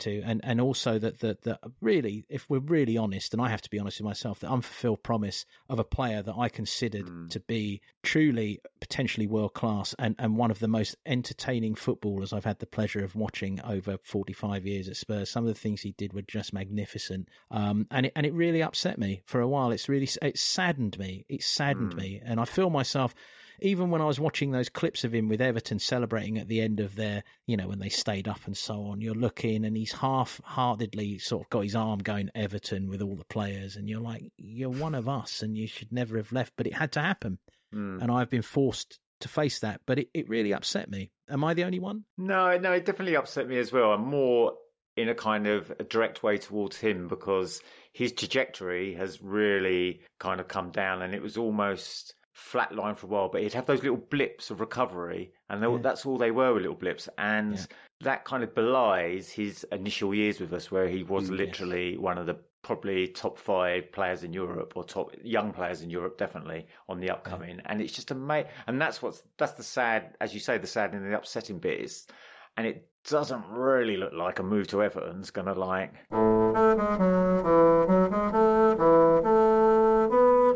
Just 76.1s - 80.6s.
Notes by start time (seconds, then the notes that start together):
76.12 A2
76.53 A3
76.76 G#3
76.98 F#3
77.42 E3
77.86 F#3
78.10 G#3
78.31 A3
78.77 E3
79.22 A3
80.09 B3